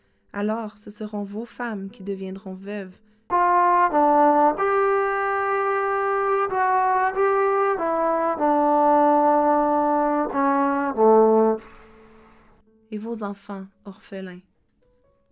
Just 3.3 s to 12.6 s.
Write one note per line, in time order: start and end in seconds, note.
3.30 3.90 F4
3.90 4.54 D4
4.58 6.49 G4
6.50 7.14 F#4
7.14 7.77 G4
7.77 8.37 E4
8.37 10.29 D4
10.32 10.94 C#4
10.94 11.58 A3